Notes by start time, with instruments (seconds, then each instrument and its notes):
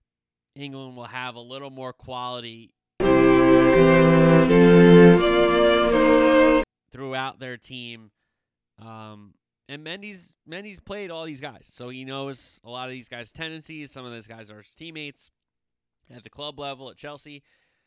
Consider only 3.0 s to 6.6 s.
3.00 cello C3, viola E4, violin G4 C5
3.75 cello E3, viola C4
4.47 cello F3, violin F4 A4
5.17 cello A#3, viola A#3, violin D5
5.91 violin D#4 C5